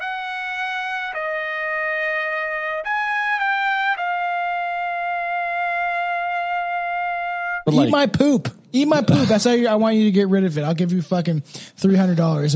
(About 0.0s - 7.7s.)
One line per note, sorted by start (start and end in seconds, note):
0.00 1.13 F#5
1.14 2.84 D#5
2.84 3.39 G#5
3.39 3.96 G5
3.96 7.64 F5